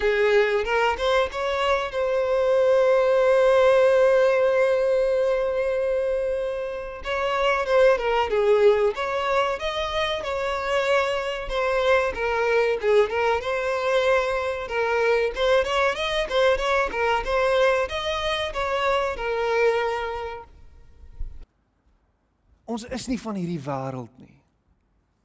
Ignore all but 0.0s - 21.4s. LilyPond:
\new Staff \with { instrumentName = "violin" } { \time 4/4 \tempo 4 = 94 gis'4 ais'8 c''8 cis''4 c''4~ | c''1~ | c''2. cis''4 | c''8 ais'8 gis'4 cis''4 dis''4 |
cis''2 c''4 ais'4 | gis'8 ais'8 c''2 ais'4 | c''8 cis''8 dis''8 c''8 cis''8 ais'8 c''4 | dis''4 cis''4 ais'2 | }